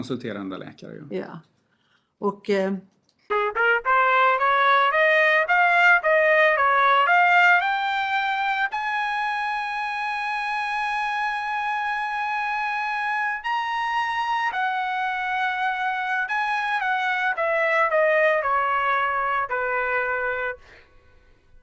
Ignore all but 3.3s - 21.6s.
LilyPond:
\new Staff \with { instrumentName = "trumpet" } { \time 4/4 \tempo 4 = 111 gis'8 ais'8 c''4 cis''4 dis''4 | f''4 dis''4 cis''4 f''4 | g''2 gis''2~ | gis''1~ |
gis''2~ gis''8. ais''4~ ais''16~ | ais''8. fis''2.~ fis''16 | gis''4 fis''4 e''4 dis''4 | cis''2 b'2 | }